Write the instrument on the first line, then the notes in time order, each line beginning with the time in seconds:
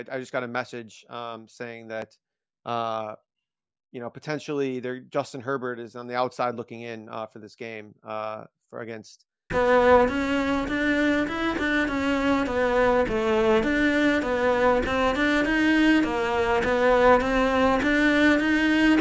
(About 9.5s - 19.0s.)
cello
9.52 B3
10.08 C#4
10.67 D4
11.27 E4
11.58 D4
11.88 C#4
12.46 B3
13.08 A3
13.63 D4
14.22 B3
14.86 C4
15.15 D4
15.45 D#4
16.03 A#3
16.64 B3
17.20 C4
17.82 D4
18.39 D#4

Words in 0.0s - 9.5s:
I, I just got a message um saying that uh you know potentially there Justin Herbert is on the outside looking in uh for this game uh for against